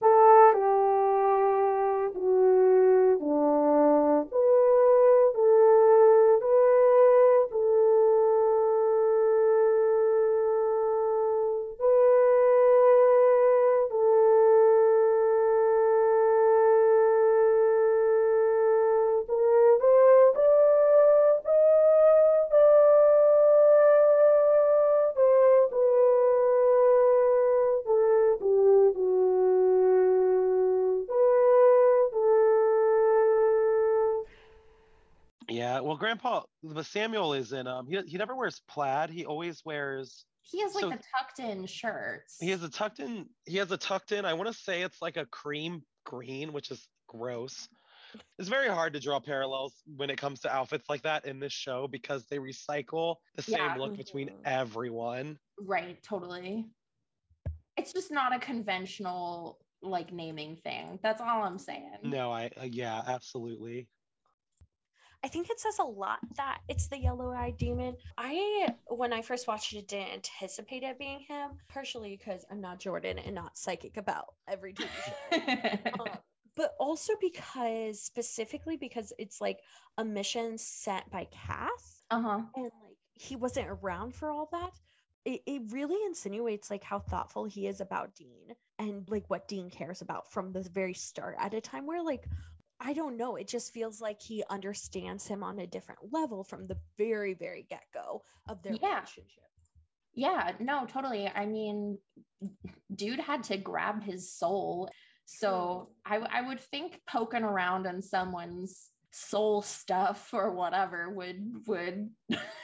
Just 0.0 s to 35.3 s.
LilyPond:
\new Staff \with { instrumentName = "horn" } { \time 4/4 \tempo 4 = 56 a'8 g'4. fis'4 d'4 | b'4 a'4 b'4 a'4~ | a'2. b'4~ | b'4 a'2.~ |
a'2 ais'8 c''8 d''4 | dis''4 d''2~ d''8 c''8 | b'2 a'8 g'8 fis'4~ | fis'4 b'4 a'2 | }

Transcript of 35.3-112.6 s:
Yeah, well, Grandpa, but Samuel is in um. He, he never wears plaid. He always wears. He has like So- the tucked in shirts. He has a tucked in. He has a tucked in. I want to say it's like a cream green, which is gross. It's very hard to draw parallels when it comes to outfits like that in this show because they recycle the same Yeah. look between Mhm. everyone. Right, totally. It's just not a conventional like naming thing. That's all I'm saying. No, I uh, yeah, absolutely. I think it says a lot that it's the yellow eyed demon. I, when I first watched it, didn't anticipate it being him, partially because I'm not Jordan and not psychic about every TV show. Um, but also because, specifically, because it's like a mission sent by Cass uh-huh. and like he wasn't around for all that. It, it really insinuates like how thoughtful he is about Dean and like what Dean cares about from the very start at a time where like I don't know, it just feels like he understands him on a different level from the very, very get go of their Yeah. relationship. Yeah, no, totally. I mean, dude had to grab his soul. So mm-hmm. I, I would think poking around on someone's soul stuff or whatever would would